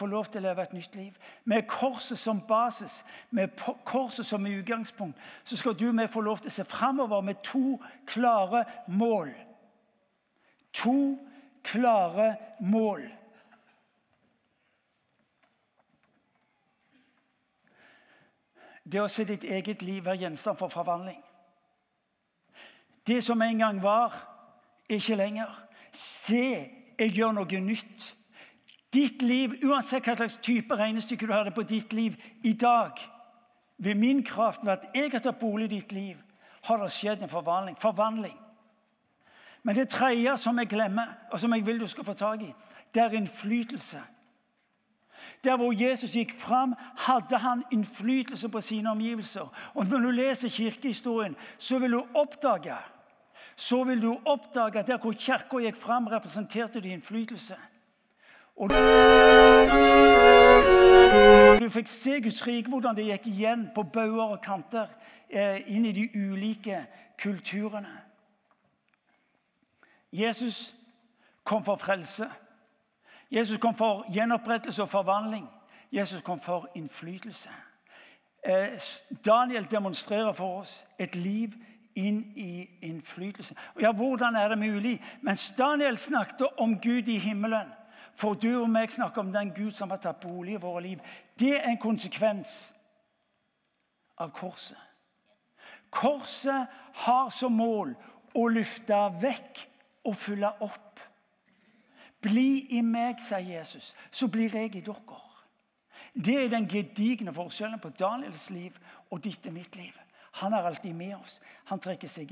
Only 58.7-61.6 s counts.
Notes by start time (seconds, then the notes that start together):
58.70 C4 A4 D#5 F#5
59.66 C#4 G#4 C#5 F5
60.13 B3
60.64 A#3 F#4 F#5
61.09 G#3 G#4 C5